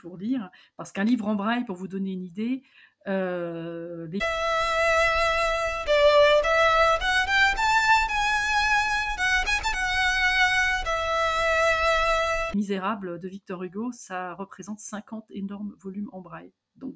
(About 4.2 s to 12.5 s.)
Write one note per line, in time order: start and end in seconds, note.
4.20 5.86 E5
5.86 6.42 D5
6.43 6.99 E5
7.00 7.27 F#5
7.27 7.54 G5
7.56 8.08 A5
8.08 9.17 G#5
9.17 9.44 F#5
9.46 9.60 G#5
9.63 9.73 A5
9.73 10.84 F#5
10.85 12.52 E5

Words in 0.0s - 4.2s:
pour lire. Parce qu'un livre en braille, pour vous donner une idée, Les